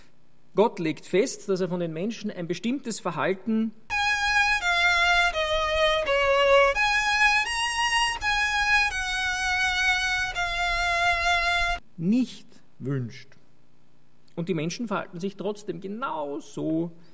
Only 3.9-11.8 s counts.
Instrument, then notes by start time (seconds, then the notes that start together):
violin
3.90 G#5
4.61 F5
5.33 D#5
6.06 C#5
6.74 G#5
7.45 A#5
8.21 G#5
8.90 F#5
10.35 F5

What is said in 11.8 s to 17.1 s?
nicht wünscht. Und die Menschen verhalten sich trotzdem genau so,